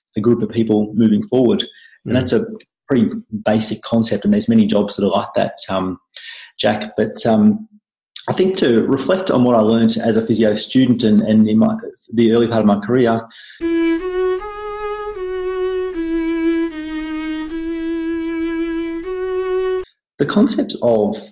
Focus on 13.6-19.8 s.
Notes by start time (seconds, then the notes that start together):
13.61 E4
13.99 F#4
14.39 G#4
15.15 F#4
15.94 E4
16.70 D#4
17.49 E4
19.03 F#4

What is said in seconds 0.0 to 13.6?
a group of people moving forward. And mm. that's a pretty basic concept, and there's many jobs that are like that, um, Jack. But um, I think to reflect on what I learned as a physio student and, and in my, the early part of my career,